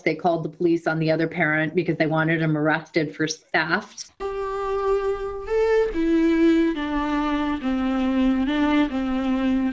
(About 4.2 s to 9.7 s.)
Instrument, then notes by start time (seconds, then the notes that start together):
viola
4.20 G4
5.47 A4
5.94 E4
6.75 D4
7.61 C4
8.46 D4
8.89 C4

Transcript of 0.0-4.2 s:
They called the police on the other parent because they wanted him arrested for theft